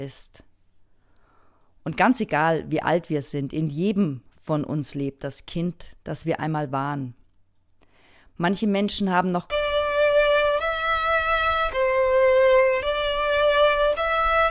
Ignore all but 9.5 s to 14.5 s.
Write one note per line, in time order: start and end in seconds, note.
9.50 10.60 D5
10.60 11.71 E5
11.72 12.82 C5
12.82 13.93 D5
13.96 14.50 E5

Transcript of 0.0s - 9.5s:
ist. Und ganz egal, wie alt wir sind, in jedem von uns lebt das Kind, das wir einmal waren. Manche Menschen haben noch